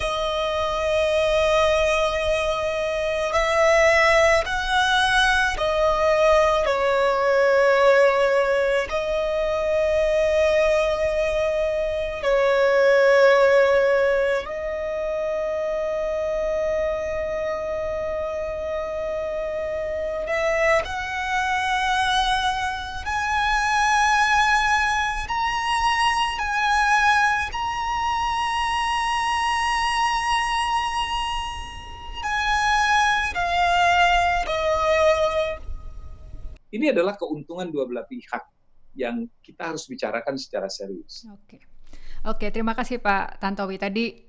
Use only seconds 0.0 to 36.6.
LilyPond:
\new Staff \with { instrumentName = "violin" } { \time 4/4 \tempo 4 = 54 dis''2. e''4 | fis''4 dis''4 cis''2 | dis''2. cis''4~ | cis''4 dis''2.~ |
dis''2~ dis''16 e''8 fis''4~ fis''16~ | fis''8. gis''2 ais''4 gis''16~ | gis''8. ais''2.~ ais''16~ | ais''4 gis''4 f''4 dis''4 | }